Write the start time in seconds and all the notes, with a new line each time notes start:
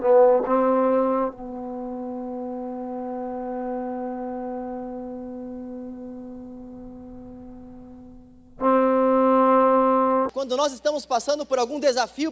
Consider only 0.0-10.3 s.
0.00 B3
0.46 C4
1.31 B3
8.59 C4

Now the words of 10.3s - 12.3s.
quando nós estamos passando por algum desafio